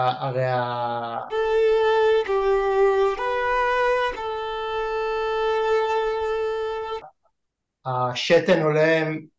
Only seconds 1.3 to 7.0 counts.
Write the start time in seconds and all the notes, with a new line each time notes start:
1.30 A4
2.27 G4
3.17 B4
4.16 A4